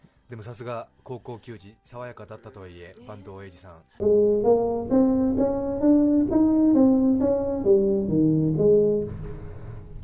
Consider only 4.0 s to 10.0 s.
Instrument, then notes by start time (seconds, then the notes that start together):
tuba
4.00 G#3
4.43 A#3
4.90 C4
5.37 C#4
5.80 D4
6.30 D#4
6.74 C4
7.20 C#4
7.64 G3
8.08 D#3
8.58 G#3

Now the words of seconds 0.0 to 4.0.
でもさすが高校球児爽やかだったとはいえ坂東英二さん